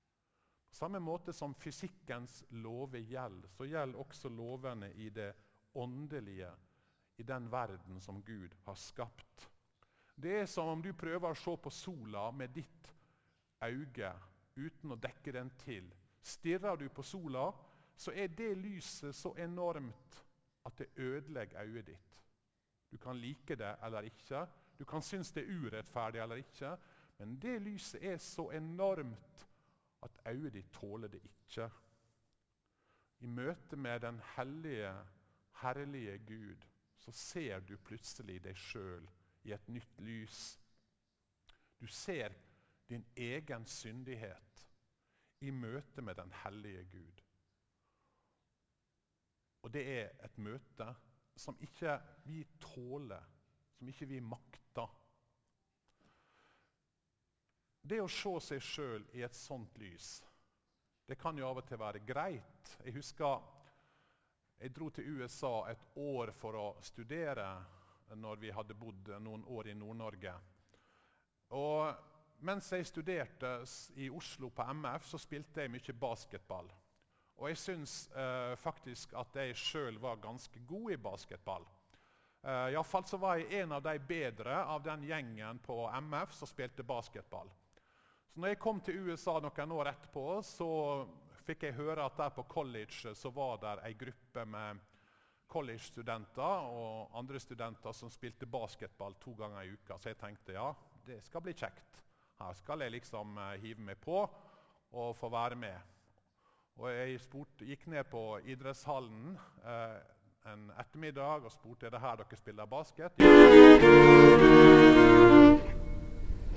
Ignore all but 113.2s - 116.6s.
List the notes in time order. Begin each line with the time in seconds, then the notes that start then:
113.20 B3 D4 F4 G#4
113.49 D#4
113.80 D3 A#3 F4 A#4
114.36 D#3 D#4 F#4
114.94 A#2 F4
115.28 D4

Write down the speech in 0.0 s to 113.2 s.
På samme måte som fysikkens lover gjelder, så gjelder også lovene i det åndelige, i den verden som Gud har skapt. Det er som om du prøver å se på sola med ditt øye uten å dekke den til. Stirrer du på sola, så er det lyset så enormt at det ødelegger øyet ditt. Du kan like det eller ikke, du kan synes det er urettferdig eller ikke, men det lyset er så enormt at øyet ditt tåler det ikke. I møte med den hellige, herlige Gud så ser du plutselig deg sjøl i et nytt lys. Du ser din egen syndighet i møte med den hellige Gud. Og det er et møte som ikke vi tåler, som ikke vi makter. det å se seg sjøl i et sånt lys, det kan jo av og til være greit. Jeg husker jeg dro til USA et år for å studere når vi hadde bodd noen år i Nord-Norge. Og mens jeg studerte i Oslo på MF, så spilte jeg mye basketball. Og jeg syns eh, faktisk at jeg sjøl var ganske god i basketball. Eh, Iallfall så var jeg en av de bedre av den gjengen på MF som spilte basketball. Så når jeg kom til USA noen år etterpå, så fikk jeg høre at der på college så var det ei gruppe med college-studenter og andre studenter som spilte basketball to ganger i uka. Så jeg tenkte ja, det skal bli kjekt. Her skal jeg liksom uh, hive meg på og få være med. Og jeg spurte, gikk ned på idrettshallen eh, en ettermiddag og spurte er det her dere spiller basket.